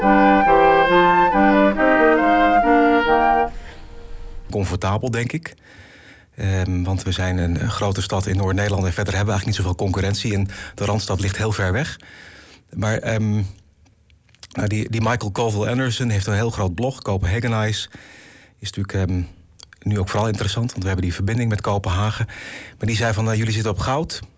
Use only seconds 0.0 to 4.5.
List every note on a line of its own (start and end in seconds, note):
0.00 0.44 G3
0.00 0.44 D4
0.00 0.43 B4
0.00 0.87 G5
0.44 0.88 E3
0.44 0.86 G4
0.44 1.30 C5
0.86 1.31 F3
0.86 1.29 F4
0.86 1.33 A5
1.30 1.76 G3
1.30 1.72 D4
1.30 1.74 B4
1.30 1.52 G5
1.52 1.74 D5
1.72 2.59 D#4
1.72 2.16 G4
1.72 2.15 D#5
1.79 1.97 C4
1.97 2.19 A#3
2.15 2.62 G#3
2.15 2.59 C5
2.15 3.02 F5
2.60 3.04 A#3
2.60 3.03 D4
2.60 3.49 A#4
3.04 3.48 D#3
3.04 3.50 A#3
3.04 3.49 G5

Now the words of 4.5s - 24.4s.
comfortabel, denk ik. Um, want we zijn een grote stad in Noord-Nederland en verder hebben we eigenlijk niet zoveel concurrentie. En de Randstad ligt heel ver weg. Maar um, nou die, die Michael Colville Anderson heeft een heel groot blog, Copenhagenize. Is natuurlijk um, nu ook vooral interessant, want we hebben die verbinding met Kopenhagen. Maar die zei van, nou, jullie zitten op goud